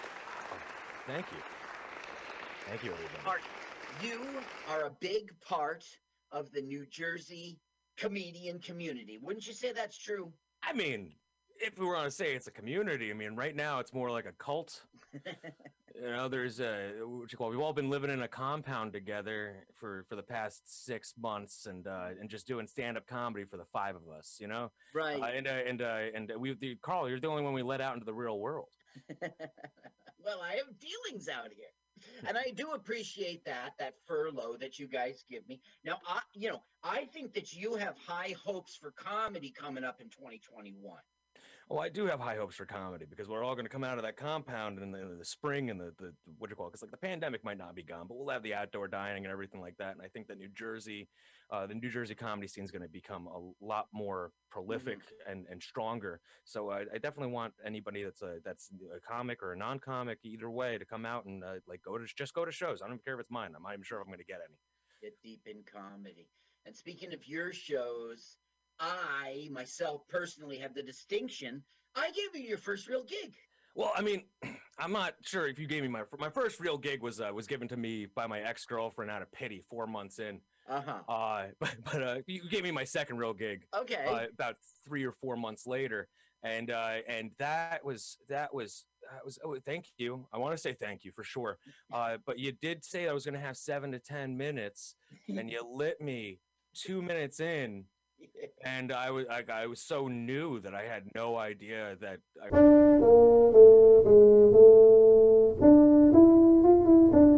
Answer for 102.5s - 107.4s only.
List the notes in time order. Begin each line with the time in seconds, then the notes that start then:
102.52 D4
103.01 A#3
103.53 A3
104.04 G#3
104.52 A3
105.61 D4
106.13 E4
106.63 F4
106.85 E4
107.12 D4